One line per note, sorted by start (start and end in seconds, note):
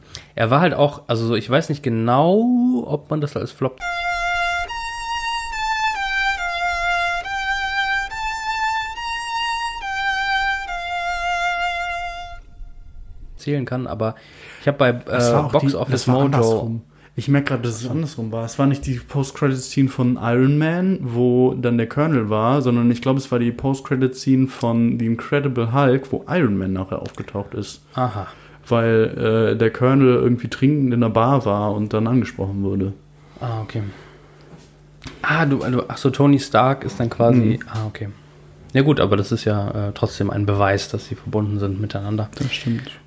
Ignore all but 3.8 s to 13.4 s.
3.80 4.66 F5
4.68 5.52 A#5
5.52 5.95 A5
5.95 6.37 G5
6.37 7.23 F5
7.24 8.09 G5
8.10 8.95 A5
8.95 9.81 A#5
9.81 10.66 G5
10.67 12.38 F5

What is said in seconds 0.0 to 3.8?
Er war halt auch, also so, ich weiß nicht genau, ob man das als Flop